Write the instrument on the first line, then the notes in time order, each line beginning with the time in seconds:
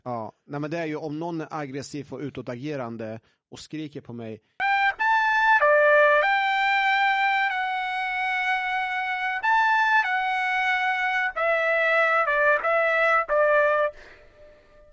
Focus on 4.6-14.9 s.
trumpet
4.60 G5
4.99 A5
5.60 D5
6.22 G5
7.50 F#5
9.42 A5
10.03 F#5
11.35 E5
12.26 D5
12.63 E5
13.28 D5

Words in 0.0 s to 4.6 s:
Ja, nej men det är ju om någon är aggressiv och utåtagerande och skriker på mig,